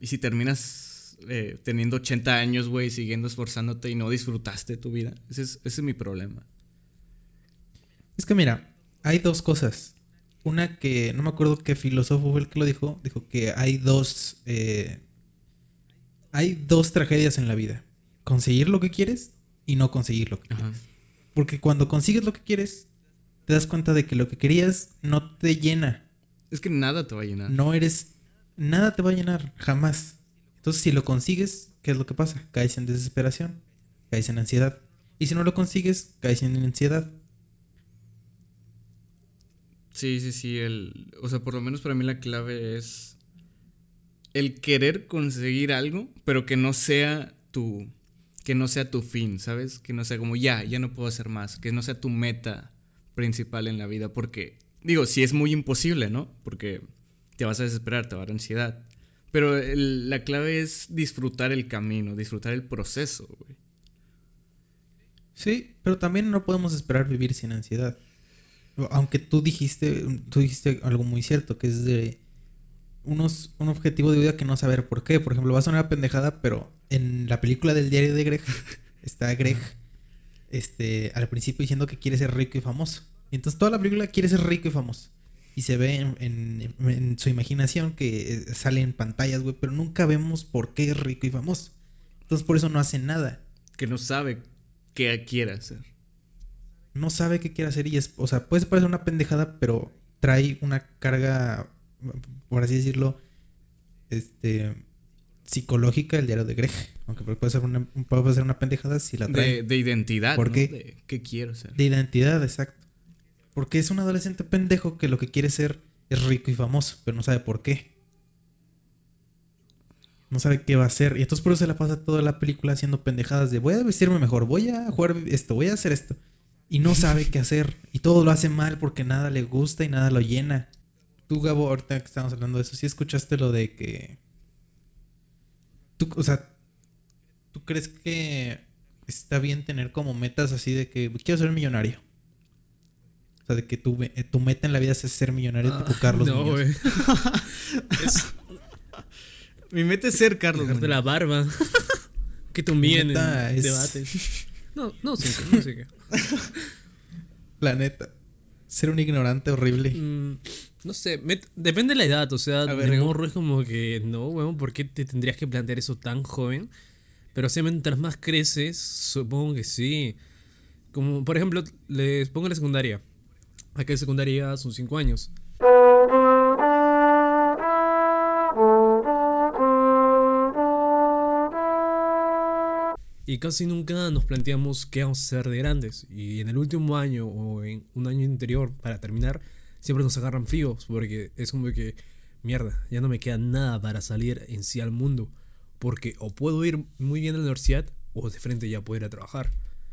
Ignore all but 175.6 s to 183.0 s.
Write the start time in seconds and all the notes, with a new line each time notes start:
175.61 B3
176.08 C4
176.59 D4
177.59 E4
178.53 A3
179.02 D4
179.57 C4
180.53 D4
181.51 E4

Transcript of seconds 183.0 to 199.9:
Y casi nunca nos planteamos qué vamos a hacer de grandes. Y en el último año o en un año anterior, para terminar, siempre nos agarran fríos. Porque es como que, mierda, ya no me queda nada para salir en sí al mundo. Porque o puedo ir muy bien a la universidad o de frente ya puedo ir a trabajar.